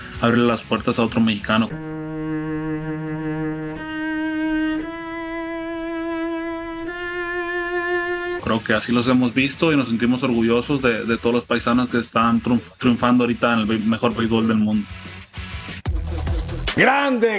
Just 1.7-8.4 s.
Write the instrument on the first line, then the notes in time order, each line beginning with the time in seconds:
cello
1.70 D#3
3.76 D#4
4.81 E4
6.87 F4